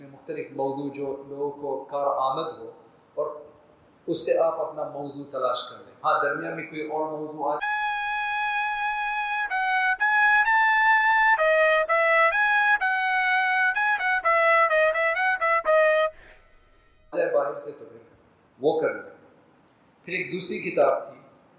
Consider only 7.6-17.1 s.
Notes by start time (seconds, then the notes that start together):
7.60 G#5
9.50 F#5
9.98 G#5
10.45 A5
11.38 D#5
11.88 E5
12.31 G#5
12.80 F#5
13.74 G#5
13.98 F#5
14.23 E5
14.69 D#5
14.94 E5
15.14 F#5
15.40 E5
15.65 D#5